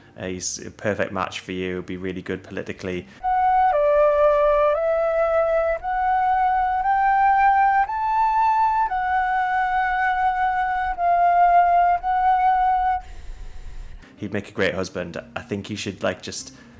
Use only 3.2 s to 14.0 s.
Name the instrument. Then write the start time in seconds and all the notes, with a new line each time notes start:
flute
3.20 F#5
3.72 D5
4.74 E5
5.81 F#5
6.82 G5
7.86 A5
8.88 F#5
10.96 F5
11.99 F#5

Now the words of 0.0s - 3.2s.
Uh, he's a perfect match for you. Be really good politically.